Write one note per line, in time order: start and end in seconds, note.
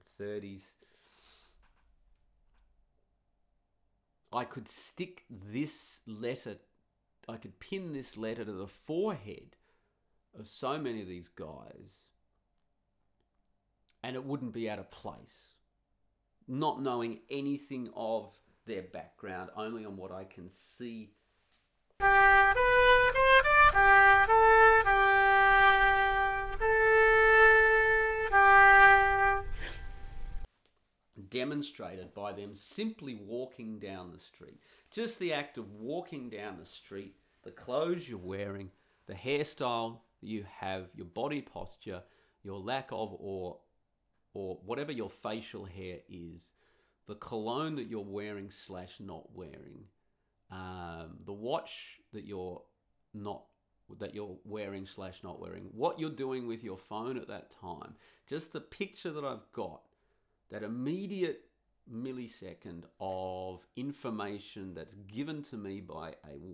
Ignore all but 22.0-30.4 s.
22.00 22.55 G4
22.55 23.12 B4
23.14 23.42 C5
23.43 23.72 D5
23.73 24.27 G4
24.27 24.84 A4
24.84 26.56 G4
26.60 28.30 A4
28.30 29.45 G4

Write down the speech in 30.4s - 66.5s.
demonstrated by them simply walking down the street. Just the act of walking down the street, the clothes you're wearing, the hairstyle you have, your body posture, your lack of or or whatever your facial hair is, the cologne that you're wearing slash not wearing, um, the watch that you're not that you're wearing slash not wearing, what you're doing with your phone at that time, just the picture that I've got, that immediate millisecond of information that's given to me by a